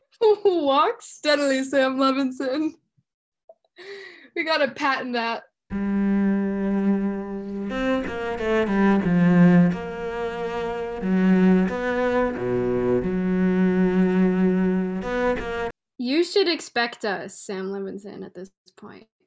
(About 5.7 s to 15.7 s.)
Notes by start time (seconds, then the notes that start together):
5.70 G3
7.69 C4
8.07 A#3
8.38 A3
8.67 G3
9.05 F3
9.72 A#3
11.02 F#3
11.68 B3
12.37 B2
13.02 F#3
15.02 B3
15.39 A#3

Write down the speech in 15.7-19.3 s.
You should expect us, Sam Levinson, at this point.